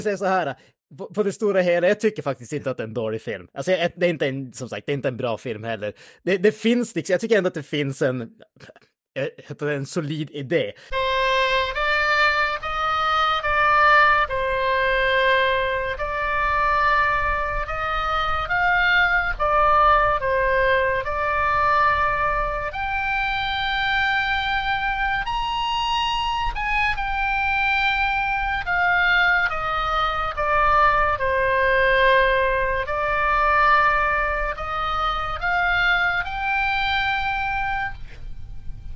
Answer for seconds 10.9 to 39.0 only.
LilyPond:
\new Staff \with { instrumentName = "oboe" } { \time 4/4 \tempo 4 = 71 c''4 d''4 dis''4 d''4 | c''2 d''2 | dis''4 f''4 d''4 c''4 | d''2 g''2~ |
g''4 ais''4. gis''8 g''4~ | g''4 f''4 dis''4 d''4 | c''2 d''2 | dis''4 f''4 g''2 | }